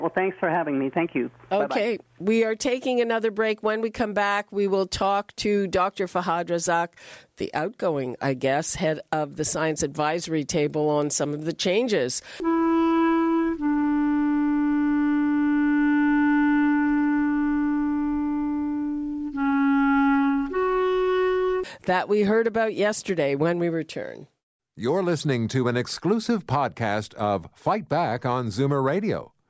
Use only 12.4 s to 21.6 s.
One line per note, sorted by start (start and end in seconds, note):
12.40 13.55 E4
13.56 19.33 D4
19.33 20.48 C#4
20.49 21.64 F#4